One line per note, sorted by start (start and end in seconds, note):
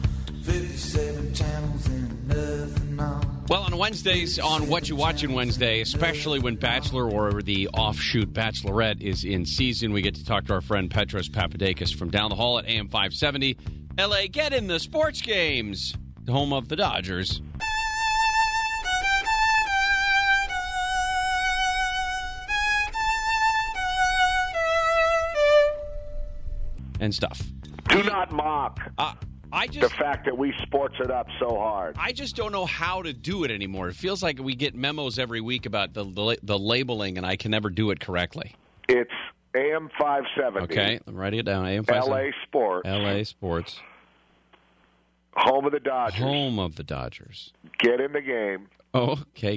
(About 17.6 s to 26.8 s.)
17.60 18.82 A5
18.84 19.02 F#5
19.02 19.23 G5
19.25 19.66 A5
19.66 20.47 G5
20.48 22.47 F#5
22.47 22.88 G#5
22.93 23.74 A5
23.74 24.53 F#5
24.53 25.34 E5
25.34 25.75 D5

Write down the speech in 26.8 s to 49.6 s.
and stuff. Do not mock uh, I just, the fact that we sports it up so hard. I just don't know how to do it anymore. It feels like we get memos every week about the the, the labeling, and I can never do it correctly. It's AM 570. Okay, I'm writing it down. AM 570. LA Sports. LA Sports. Home of the Dodgers. Home of the Dodgers. Get in the game. Oh, okay.